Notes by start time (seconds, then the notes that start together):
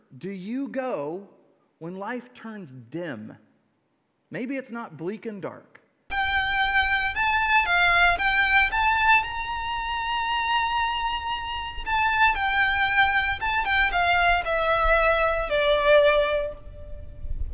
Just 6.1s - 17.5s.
6.10 G5
7.15 A5
7.65 F5
8.18 G5
8.71 A5
9.23 A#5
11.86 A5
12.34 G5
13.40 A5
13.64 G5
13.91 F5
14.45 E5
15.49 D5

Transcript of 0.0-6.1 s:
do you go when life turns dim? Maybe it's not bleak and dark,